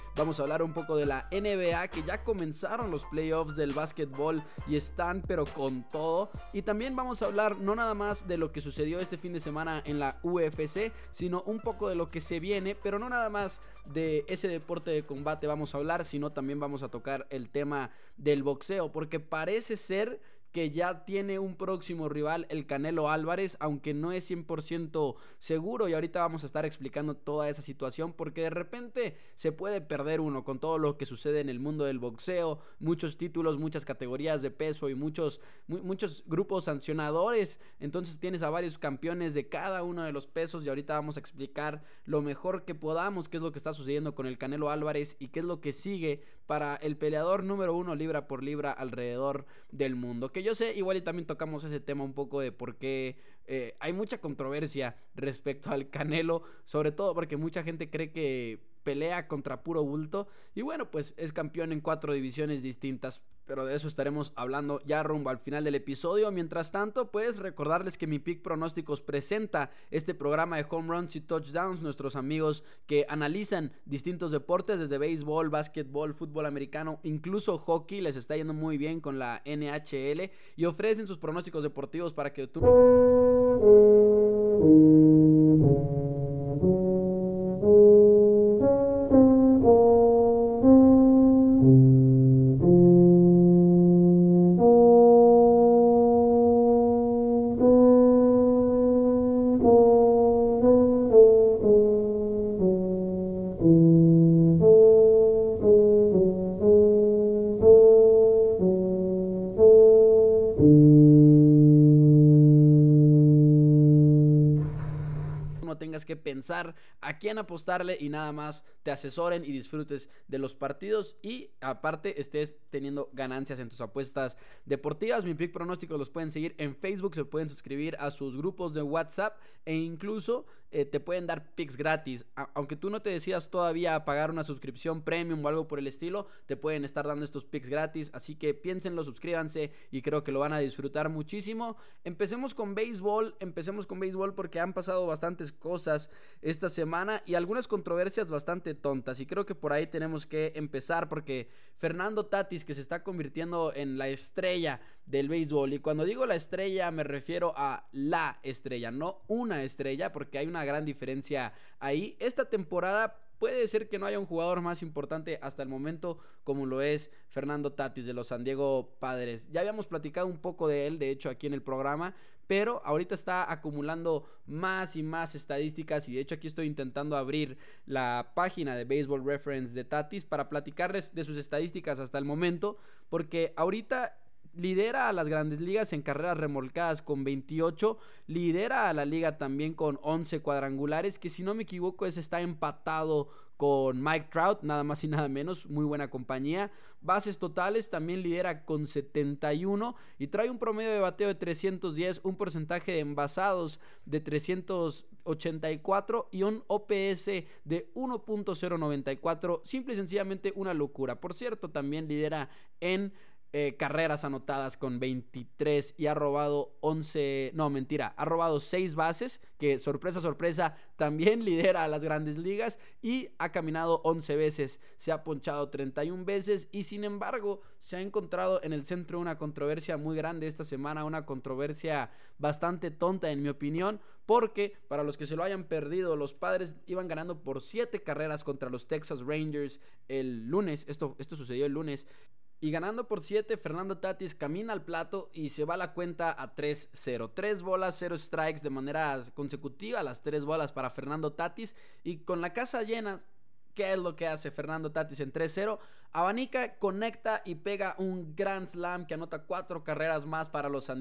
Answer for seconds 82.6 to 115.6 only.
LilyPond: \new Staff \with { instrumentName = "tuba" } { \time 4/4 \tempo 4 = 60 b4 gis4 dis4 cis4 | fis4 gis4 cis'8 c'8 ais4 | c'4 c4 f2 | ais2. b4~ |
b4 ais4 b8 a8 gis4 | fis4 e4 a4 gis8 fis8 | gis4 a4 fis4 a4 | d1 | }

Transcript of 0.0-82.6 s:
Vamos a hablar un poco de la NBA que ya comenzaron los playoffs del básquetbol y están pero con todo. Y también vamos a hablar no nada más de lo que sucedió este fin de semana en la UFC, sino un poco de lo que se viene, pero no nada más de ese deporte de combate vamos a hablar, sino también vamos a tocar el tema del boxeo porque parece ser que ya tiene un próximo rival, el Canelo Álvarez, aunque no es 100% seguro y ahorita vamos a estar explicando toda esa situación porque de repente se puede perder uno con todo lo que sucede en el mundo del boxeo, muchos títulos, muchas categorías de peso y muchos, muchos grupos sancionadores, entonces tienes a varios campeones de cada uno de los pesos y ahorita vamos a explicar lo mejor que podamos qué es lo que está sucediendo con el Canelo Álvarez y qué es lo que sigue para el peleador número uno libra por libra alrededor del mundo yo sé, igual y también tocamos ese tema un poco de por qué eh, hay mucha controversia respecto al Canelo, sobre todo porque mucha gente cree que pelea contra puro bulto y bueno, pues es campeón en cuatro divisiones distintas pero de eso estaremos hablando ya rumbo al final del episodio. Mientras tanto, pues recordarles que mi Pick Pronósticos presenta este programa de home runs y touchdowns, nuestros amigos que analizan distintos deportes desde béisbol, básquetbol, fútbol americano, incluso hockey, les está yendo muy bien con la NHL y ofrecen sus pronósticos deportivos para que tú